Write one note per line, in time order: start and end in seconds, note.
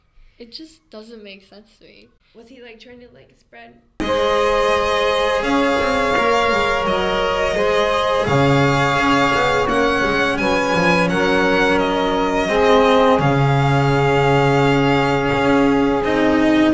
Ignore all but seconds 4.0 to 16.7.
4.00 5.41 G#3
4.00 6.14 G#4
4.00 5.45 C5
4.00 5.41 D#5
5.41 5.76 C#4
5.41 7.55 C#5
5.41 6.84 F5
5.80 6.15 C4
6.16 6.51 A#3
6.16 7.55 A#4
6.51 6.85 G#3
6.85 7.55 F#3
6.85 8.26 D#5
7.55 8.26 G#3
7.55 9.67 G#4
7.55 8.26 C5
8.26 8.96 C#3
8.26 10.38 C#5
8.26 9.67 F5
8.96 9.32 C#4
9.33 9.66 B3
9.66 10.02 A#3
9.66 12.48 C#4
9.66 10.37 F#5
10.04 10.39 G#3
10.37 10.74 F#3
10.37 11.10 B4
10.37 11.07 G#5
10.75 11.09 F3
11.09 12.49 F#3
11.09 12.47 A#4
11.09 11.78 F#5
11.78 13.19 D#5
12.47 13.19 G#3
12.47 13.19 C4
12.47 16.71 G#4
13.19 15.31 C#3
13.19 16.01 C#4
13.19 16.02 F5
15.34 16.03 C#4
16.03 16.73 C4
16.03 16.73 D#4
16.03 16.73 D#5